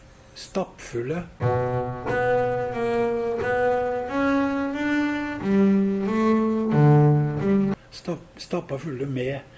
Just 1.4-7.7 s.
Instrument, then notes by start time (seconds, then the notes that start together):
double bass
1.41 B2
2.09 B3
2.73 A#3
3.42 B3
4.08 C#4
4.73 D4
5.41 G3
6.06 A3
6.72 D3
7.40 G3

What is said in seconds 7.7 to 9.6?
stapp, stappa fulle med